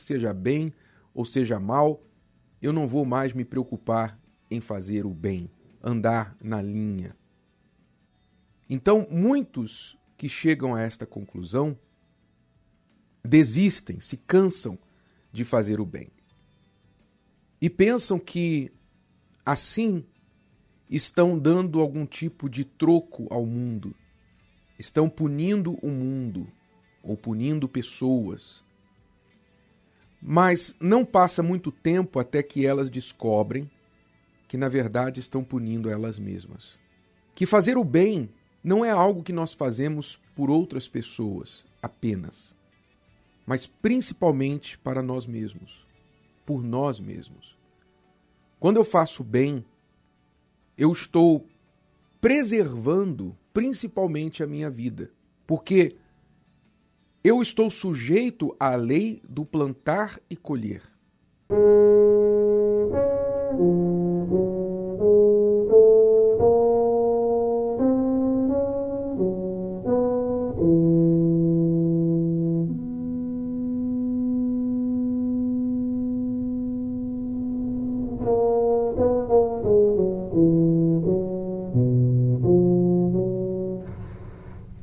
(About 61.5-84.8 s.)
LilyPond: \new Staff \with { instrumentName = "tuba" } { \time 4/4 \tempo 4 = 86 gis2 cis'4 f4 | fis4 gis4 a4 ais4~ | ais4 c'4 cis'4 fis4 | b4 e2. |
b1~ | b1 | ais4 b8 ais8 gis8 fis8 e4 | fis4 b,4 f4 fis4 | }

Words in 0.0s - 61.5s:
seja bem ou seja mal. Eu não vou mais me preocupar em fazer o bem, andar na linha. Então, muitos que chegam a esta conclusão desistem, se cansam de fazer o bem. E pensam que assim estão dando algum tipo de troco ao mundo, estão punindo o mundo ou punindo pessoas. Mas não passa muito tempo até que elas descobrem que na verdade estão punindo elas mesmas. Que fazer o bem não é algo que nós fazemos por outras pessoas apenas, mas principalmente para nós mesmos, por nós mesmos. Quando eu faço bem, eu estou preservando principalmente a minha vida, porque eu estou sujeito à lei do plantar e colher.